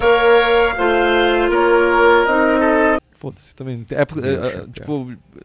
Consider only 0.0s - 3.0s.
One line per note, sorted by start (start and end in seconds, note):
0.00 0.73 A#3
0.00 0.75 A#4
0.00 0.74 C#5
0.00 1.50 F5
0.77 1.49 A3
0.77 2.27 F4
0.77 1.50 C5
1.49 2.24 A#3
1.49 2.60 A#4
1.49 2.25 C#5
2.25 2.99 C4
2.25 2.99 D#4
2.25 2.99 D#5
2.60 2.97 A4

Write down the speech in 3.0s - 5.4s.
Foda-se também. É, é, é, tipo,